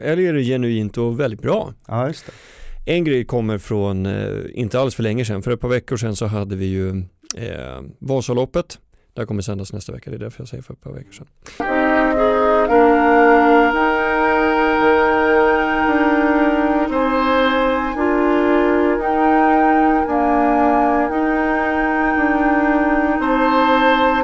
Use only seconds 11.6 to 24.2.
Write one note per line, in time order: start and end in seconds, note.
11.60 12.15 D#4
11.60 12.13 G4
11.60 12.66 D#5
11.66 12.69 C4
12.15 12.68 D#4
12.15 12.68 G#4
12.66 13.72 A#3
12.66 13.73 D4
12.66 16.89 A#4
12.66 13.71 F5
13.72 14.77 D#4
13.72 17.95 D#4
13.72 16.89 G5
14.80 15.85 D#3
15.86 16.89 D4
16.89 17.94 C4
16.89 17.95 C5
16.89 19.01 G#5
17.95 18.97 D4
17.95 19.00 F4
17.95 23.20 A#4
18.97 20.03 D#4
18.97 20.05 D#4
18.97 20.04 G5
20.04 21.09 A#3
20.04 21.09 D4
20.04 21.09 G#5
21.09 24.23 D#4
21.09 22.14 D#4
21.09 23.19 G5
22.16 23.19 D4
23.19 24.23 C4
23.19 24.23 C5
23.19 24.23 A5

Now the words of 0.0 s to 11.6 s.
Eller är det genuint och väldigt bra? Ja, just det. En grej kommer från, eh, inte alls för länge sedan, för ett par veckor sedan så hade vi ju eh, Vasaloppet. Det här kommer sändas nästa vecka, det är därför jag säger för ett par veckor sedan.